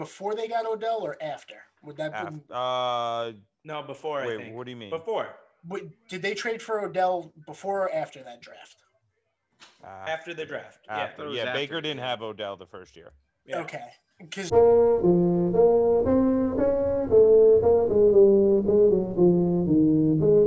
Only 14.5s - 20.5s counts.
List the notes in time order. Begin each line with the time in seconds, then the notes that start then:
14.51 A#3
15.02 F3
15.53 A#3
16.05 C4
16.57 C#4
17.10 A3
17.62 A#3
17.89 G#3
18.12 G3
18.66 G#3
18.90 F#3
19.16 F3
19.66 D#3
20.20 G#3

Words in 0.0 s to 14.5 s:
before they got Odell or after? Would that Af- been, uh, no, before I wait, think. what do you mean? Before, would, did they trade for Odell before or after that draft? Uh, after the draft. after. It was yeah, after, Baker didn't have Odell the first year. Yeah. Okay, because